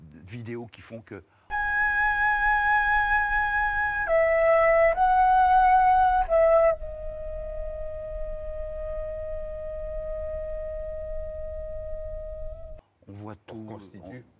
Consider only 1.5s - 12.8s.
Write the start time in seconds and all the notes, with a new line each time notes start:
1.50 G#5
4.07 E5
4.94 F#5
6.27 E5
6.71 D#5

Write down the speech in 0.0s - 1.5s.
vidéo qui font que